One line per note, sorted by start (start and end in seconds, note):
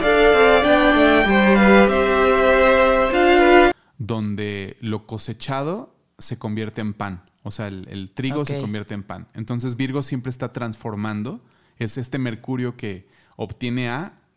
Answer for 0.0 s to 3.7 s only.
0.00 0.33 D4
0.00 0.62 A4
0.00 1.24 D5
0.00 0.63 F5
0.33 0.64 C4
0.62 0.94 B3
0.62 1.24 D4
0.62 1.55 G5
0.94 1.25 A3
1.24 1.86 G3
1.24 3.09 G4
1.24 1.58 C5
1.55 1.89 B4
1.55 1.86 F5
1.86 3.10 C4
1.86 3.38 C5
1.86 3.12 E5
3.11 3.72 D4
3.11 3.72 F4
3.11 3.72 F5
3.38 3.69 B4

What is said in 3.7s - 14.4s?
donde lo cosechado se convierte en pan. O sea, el, trigo se convierte en pan. Entonces Virgo siempre está transformando. Es este Mercurio que obtiene A